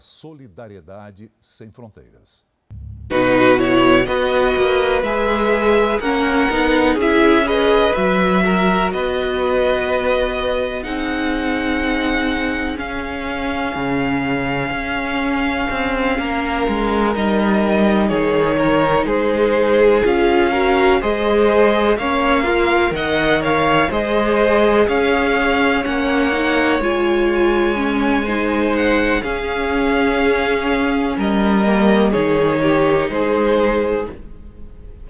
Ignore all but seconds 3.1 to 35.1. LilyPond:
<<
  \new Staff \with { instrumentName = "violin" } { \time 4/4 \tempo 4 = 62 b'8 cis''8 dis''4 e''4 fis''4 | e''8 dis''8 e''4 dis''2 | fis''2 f''2~ | f''2~ f''8 dis''4 cis''8~ |
cis''8 c''4 f''4 dis''4 f''8~ | f''8 fis''8 f''8 dis''4 f''4 fis''8~ | fis''8 gis''2 fis''8 f''4~ | f''4 dis''4 cis''4 c''4 | }
  \new Staff \with { instrumentName = "violin" } { \time 4/4 fis'4 b'2 ais'4 | gis'8 b'4 ais'8 b'2 | gis'1~ | gis'4. ais'2 gis'8 |
ais'8 gis'4. ais'8 c''4 cis''8 | f'8 dis''8 cis''8 c''4 cis''4.~ | cis''2 c''4 gis'4~ | gis'4 ais'4 gis'8 g'8 gis'4 | }
  \new Staff \with { instrumentName = "viola" } { \time 4/4 dis'8 e'8 fis'4 gis'4 cis'8 dis'8 | e'8 gis'8 fis'2. | dis'2 cis'2~ | cis'2~ cis'8 dis'4.~ |
dis'4. f'8 fis'8 gis'4 cis'8 | ais'4. gis'2 cis'8 | dis'8 f'4 cis'8 dis'4 cis'4~ | cis'4. ais8 dis'2 | }
  \new Staff \with { instrumentName = "cello" } { \time 4/4 b,4 b8 ais8 gis4 ais8 b8 | cis'4 fis4 b2 | c'2 cis'4 cis4 | cis'4 c'8 ais8 gis8 g4 dis8~ |
dis8 gis4 cis'4 gis4 ais8~ | ais8 dis4 gis4 cis'4 ais8~ | ais8 gis2~ gis8 cis'4~ | cis'4 g4 dis4 gis4 | }
>>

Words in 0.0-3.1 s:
solidariedade sem fronteiras.